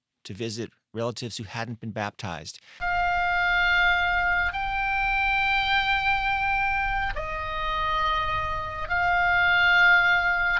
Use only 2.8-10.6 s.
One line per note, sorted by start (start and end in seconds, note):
2.80 4.52 F5
4.52 7.13 G5
7.15 8.89 D#5
8.89 10.60 F5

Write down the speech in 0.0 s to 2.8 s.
to visit relatives who hadn't been baptized,